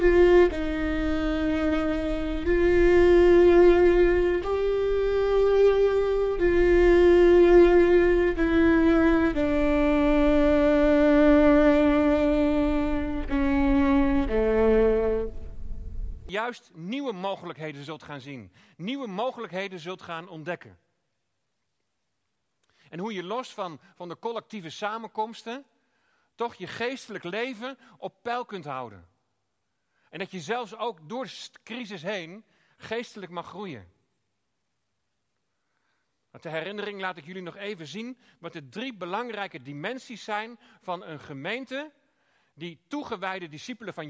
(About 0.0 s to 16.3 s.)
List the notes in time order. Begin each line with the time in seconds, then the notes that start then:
0.00 F4
0.51 D#4
2.45 F4
4.44 G4
6.39 F4
8.36 E4
9.34 D4
13.29 C#4
14.28 A3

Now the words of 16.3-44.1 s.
juist nieuwe mogelijkheden zult gaan zien, nieuwe mogelijkheden zult gaan ontdekken. En hoe je los van, van de collectieve samenkomsten toch je geestelijk leven op peil kunt houden. En dat je zelfs ook door de crisis heen geestelijk mag groeien. Ter herinnering laat ik jullie nog even zien wat de drie belangrijke dimensies zijn van een gemeente die toegewijde discipelen van